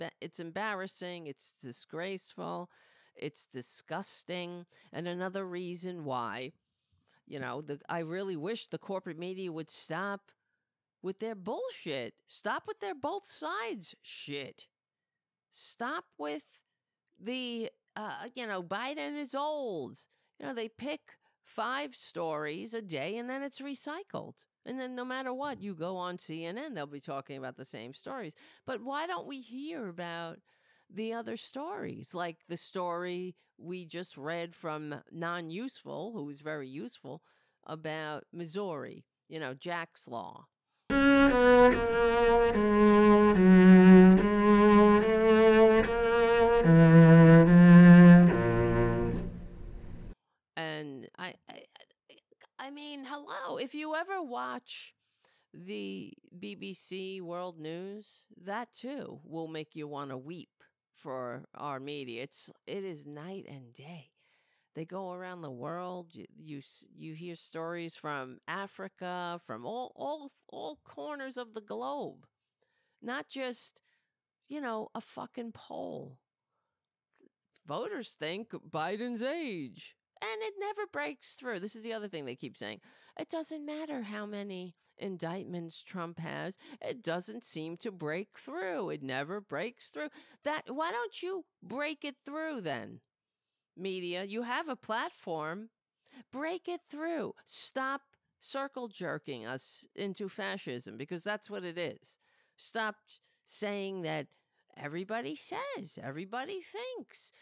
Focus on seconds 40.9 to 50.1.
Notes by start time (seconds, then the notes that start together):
40.90 C#4
41.30 B3
41.73 A#3
42.53 G#3
43.34 F#3
44.20 G#3
45.01 A3
45.84 A#3
46.64 E3
47.46 F3
48.31 A#2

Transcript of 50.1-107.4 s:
And I, I, I mean, hello, if you ever watch the BBC World News, that too will make you want to weep for our media. It's it is night and day. They go around the world. You you, you hear stories from Africa, from all all all corners of the globe, not just you know a fucking poll. Voters think Biden's age and it never breaks through. This is the other thing they keep saying. It doesn't matter how many indictments Trump has. It doesn't seem to break through. It never breaks through. That why don't you break it through then? Media, you have a platform. Break it through. Stop circle jerking us into fascism because that's what it is. Stop saying that Everybody says, everybody thinks.